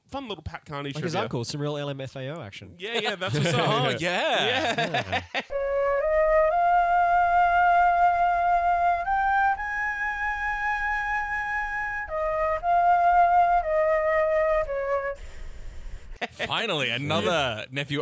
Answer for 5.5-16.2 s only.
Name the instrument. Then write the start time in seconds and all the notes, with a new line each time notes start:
flute
5.50 C#5
6.00 D#5
6.50 F5
9.04 G5
9.56 G#5
12.08 D#5
12.61 F5
13.62 D#5
14.66 C#5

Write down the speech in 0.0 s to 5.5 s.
fun little Pat Carney. Like his trivia. uncle, some real LMFAO action. Yeah, yeah, that's what's up. Oh yeah.